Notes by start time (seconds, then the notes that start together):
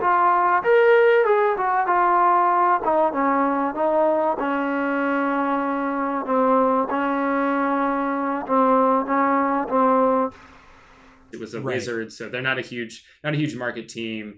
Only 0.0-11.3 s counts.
0.00 F4
0.63 A#4
1.25 G#4
1.57 F#4
1.86 F4
2.84 D#4
3.12 C#4
3.74 D#4
4.39 C#4
6.25 C4
6.89 C#4
8.46 C4
9.05 C#4
9.68 C4